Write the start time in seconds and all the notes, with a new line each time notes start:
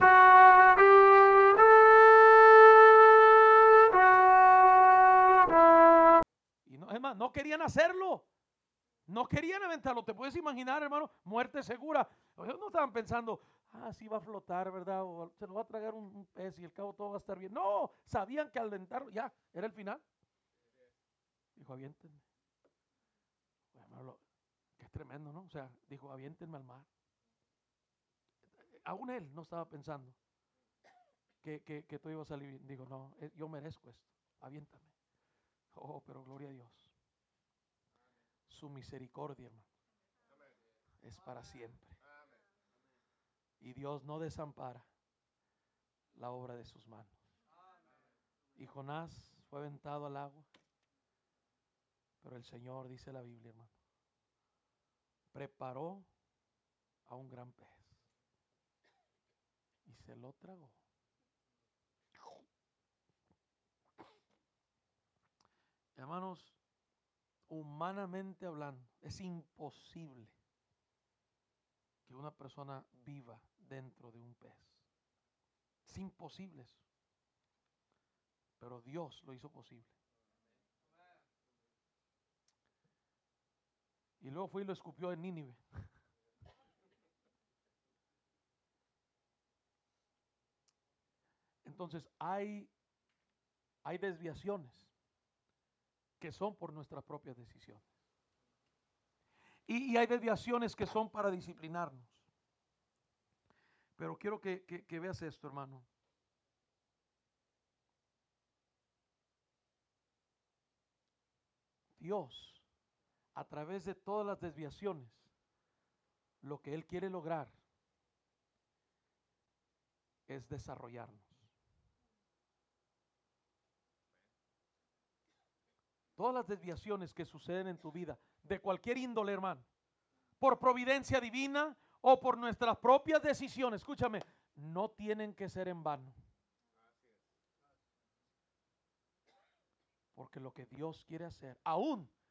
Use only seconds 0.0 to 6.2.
0.00 F#4
0.77 G4
1.57 A4
3.92 F#4
5.48 E4